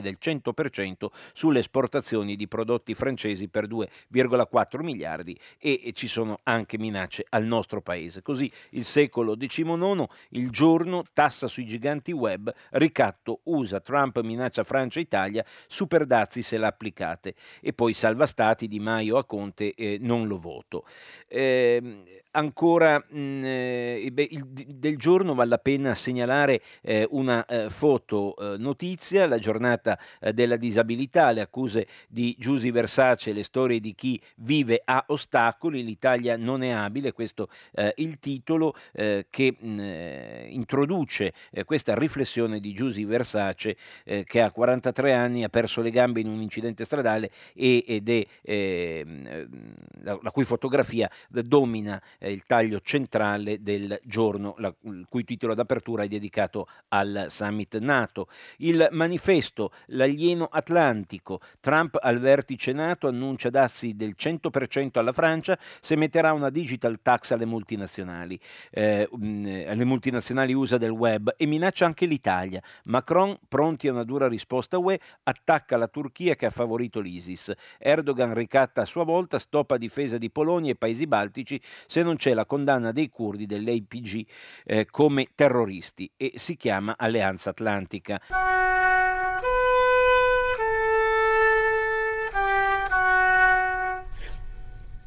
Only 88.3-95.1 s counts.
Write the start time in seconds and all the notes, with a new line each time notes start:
88.30 F#4
89.42 B4
90.58 A4
92.32 G4
92.89 F#4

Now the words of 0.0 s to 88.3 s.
del 100% sulle esportazioni di prodotti francesi per 2,4 miliardi e ci sono anche minacce al nostro paese. Così il secolo XIX, il giorno, tassa sui giganti web, ricatto USA, Trump minaccia Francia e Italia, super dazi se la applicate e poi salva stati Di Maio a Conte eh, non lo voto. Eh, ancora mh, mm, eh, il, del giorno vale la pena segnalare eh, una eh, foto eh, notizia, la giornata eh, della disabilità, le accuse di Giusy Versace, le storie di chi vive a ostacoli, l'Italia non è abile, questo è il titolo che mh, mm, introduce questa riflessione di Giusy Versace che a 43 anni ha perso le gambe in un incidente stradale e, ed è ehm, la, la cui fotografia domina il taglio centrale del giorno, la, il cui titolo d'apertura è dedicato al summit NATO. Il manifesto, l'alieno atlantico, Trump al vertice NATO annuncia dazi del 100% alla Francia se metterà una digital tax alle multinazionali, eh, alle multinazionali USA del web e minaccia anche l'Italia. Macron, pronti a una dura risposta UE, attacca la Turchia che ha favorito l'ISIS. Erdogan ricatta a sua volta, stoppa difesa di Polonia e paesi baltici se non c'è la condanna dei curdi dell'APG eh, come terroristi e si chiama Alleanza Atlantica.